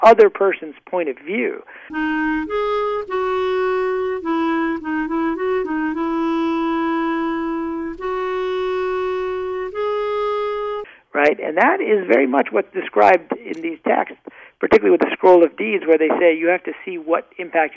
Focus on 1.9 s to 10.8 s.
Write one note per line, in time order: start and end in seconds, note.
1.90 2.46 D#4
2.46 3.04 G#4
3.07 4.21 F#4
4.21 4.79 E4
4.80 5.07 D#4
5.07 5.36 E4
5.36 5.64 F#4
5.64 5.93 D#4
5.93 7.95 E4
7.98 9.71 F#4
9.71 10.84 G#4